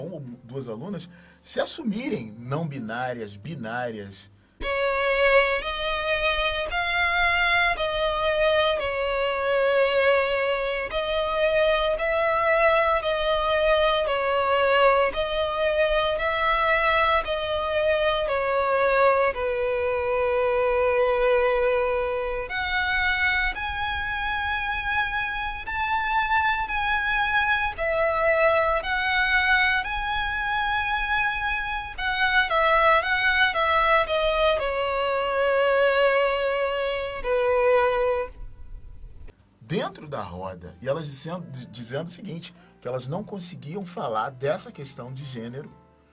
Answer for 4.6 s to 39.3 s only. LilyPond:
\new Staff \with { instrumentName = "violin" } { \time 4/4 \tempo 4 = 57 cis''4 dis''4 f''4 dis''4 | cis''2 dis''4 e''4 | dis''4 cis''4 dis''4 e''4 | dis''4 cis''4 b'2~ |
b'4 fis''4 gis''2 | a''4 gis''4 e''4 fis''4 | gis''2 fis''8 e''8 fis''8 e''8 | dis''8 cis''2~ cis''8 b'4 | }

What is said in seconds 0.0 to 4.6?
ou duas alunas, se assumirem não binárias, binárias,